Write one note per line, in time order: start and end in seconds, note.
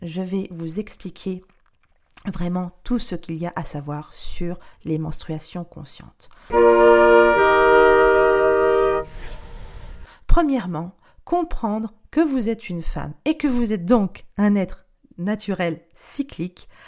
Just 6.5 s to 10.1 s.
6.50 7.35 A#3
6.50 7.34 F4
6.50 9.04 A#4
6.50 7.37 D5
7.34 9.04 D#3
7.34 9.03 G4
7.34 9.06 D#5